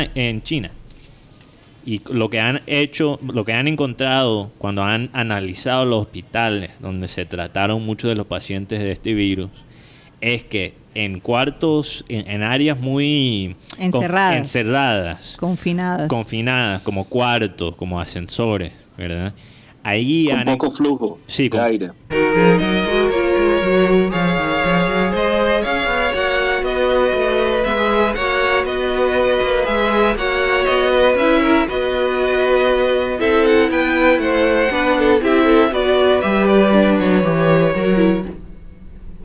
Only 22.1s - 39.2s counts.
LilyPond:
<<
  \new Staff \with { instrumentName = "violin" } { \time 4/4 \tempo 4 = 119 ais'4 dis''4 cis''2 | f''2 dis''4 f''4 | fis''4 dis''2 e''4 | fis''4 dis''2 e''4 |
fis''4 dis''4 e''4 dis''4~ | dis''2 e''8 fis''8 g''4 | fis''2 e''4 d''4 | e''8 d''4 cis''2~ cis''8 | }
  \new Staff \with { instrumentName = "violin" } { \time 4/4 fis'8 gis'8 ais'2. | cis''2 c''4 cis''4~ | cis''4 b'2. | cis''4 b'2. |
cis''4. b'4 ais'8 b'4~ | b'2 a'4 b'4 | c''4 b'8 a'8 g'8 a'8 b'4~ | b'2. ais'4 | }
  \new Staff \with { instrumentName = "viola" } { \time 4/4 dis'4. fis'8 f'4 fis'4 | gis'1 | fis'2. b16 gis'8. | fis'2. gis'4 |
fis'2 e'4 fis'4~ | fis'2 e'2~ | e'4 d'4 e'4 fis'4 | g'4 d'4 g'4 fis'8 e'8 | }
  \new Staff \with { instrumentName = "cello" } { \time 4/4 dis8 f8 fis8 gis8 ais8 gis8 fis4 | f8 dis8 f8 fis8 gis4 cis'8 b8 | ais4 b4 a4 gis4 | ais4 b4. ais8 gis4 |
ais4 b4 cis'4 b4~ | b2 c'4 b4 | a4 b4 c'4 b4 | g4. fis8 e4 fis4 | }
>>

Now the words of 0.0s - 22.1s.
en China. Y lo que han hecho, lo que han encontrado cuando han analizado los hospitales donde se trataron muchos de los pacientes de este virus, es que en cuartos, en, áreas muy encerradas, encerradas, confinadas, confinadas, como cuartos, como ascensores, ¿verdad? Ahí con poco flujo de aire.